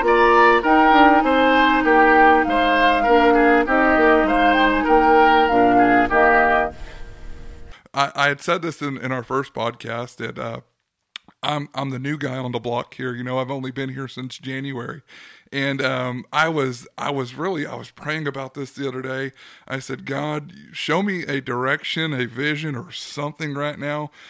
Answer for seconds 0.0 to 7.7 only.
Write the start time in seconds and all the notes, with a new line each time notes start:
0.00 A#3 F4 A#5
0.06 D5
0.62 D#4 A#4 G5
0.91 D4
1.21 C4 C5 G#5
1.83 A#3 G4 G5
2.44 G#3 C5 F5
3.03 A#3 D4 A#4
3.33 G#4
3.66 C4 D#4 G4 D#5
3.96 A#3
4.23 G#3 C5 F5
4.53 G5
4.71 G#5
4.84 A#3 A#4 G5
5.47 A#2 D4 F5
5.78 G#4
6.09 D#3 A#3 G4 D#5